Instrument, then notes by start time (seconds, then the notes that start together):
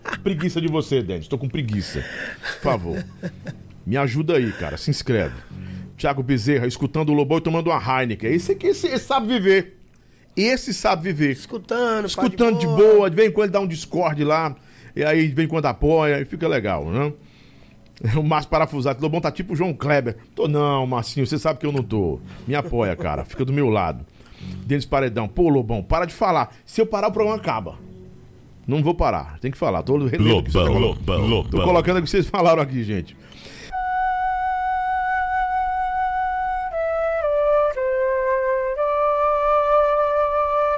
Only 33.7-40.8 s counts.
flute
33.70 F#5
36.71 E5
37.21 D5
37.75 C5
38.76 D5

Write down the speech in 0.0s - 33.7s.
Preguiça de você, Denis. Tô com preguiça. Por favor. Me ajuda aí, cara. Se inscreve. Tiago Bezerra, escutando o Lobão e tomando uma Heineken. Esse aqui esse, esse sabe viver. Esse sabe viver. Escutando, Escutando de boa. de boa. De vez em quando dá um Discord lá. E aí de vez em quando apoia. E fica legal, né? O Márcio Parafusado. Lobão tá tipo o João Kleber. Tô não, Marcinho. Você sabe que eu não tô. Me apoia, cara. Fica do meu lado. Denis Paredão. Pô, Lobão, para de falar. Se eu parar, o programa acaba. Não vou parar. Tem que falar. Tô, Lobão, tá Lobão, Lobão. Tô colocando o que vocês falaram aqui, gente.